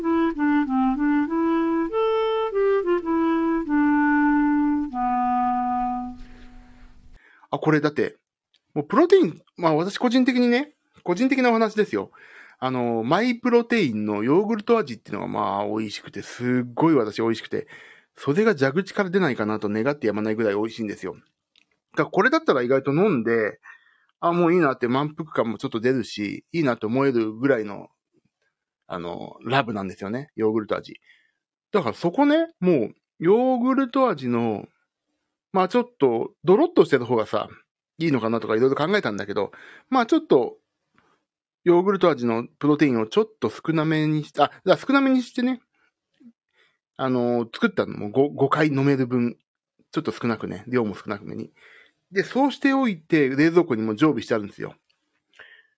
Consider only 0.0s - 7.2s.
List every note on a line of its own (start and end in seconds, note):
0.00 0.32 E4
0.35 0.65 D4
0.65 0.95 C4
0.95 1.26 D4
1.26 1.89 E4
1.89 2.52 A4
2.52 2.83 G4
2.83 2.99 F4
3.02 3.64 E4
3.64 4.89 D4
4.89 6.16 B3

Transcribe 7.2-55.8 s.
あ、これだって、もうプロテイン、まあ私個人的にね、個人的なお話ですよ。あの、マイプロテインのヨーグルト味っていうのがまあ美味しくて、すっごい私美味しくて、それが蛇口から出ないかなと願ってやまないぐらい美味しいんですよ。だからこれだったら意外と飲んで、あ、もういいなって満腹感もちょっと出るし、いいなって思えるぐらいの、あの、ラブなんですよね。ヨーグルト味。だからそこね、もう、ヨーグルト味の、まあちょっと、ドロッとしてる方がさ、いいのかなとかいろいろ考えたんだけど、まあちょっと、ヨーグルト味のプロテインをちょっと少なめにして、あ、少なめにしてね、あの作ったのも 5, 5回飲める分、ちょっと少なくね、量も少なくめにで、そうしておいて、冷蔵庫にも常備してあるんですよ。